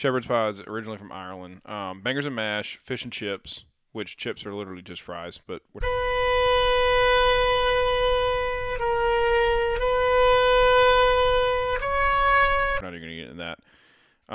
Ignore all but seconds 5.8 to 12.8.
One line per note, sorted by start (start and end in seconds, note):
5.82 8.79 B4
8.79 9.79 A#4
9.79 11.79 B4
11.80 12.80 C#5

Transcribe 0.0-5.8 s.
Shepherd's pie is originally from Ireland. Um, bangers and mash, fish and chips, which chips are literally just fries, but we're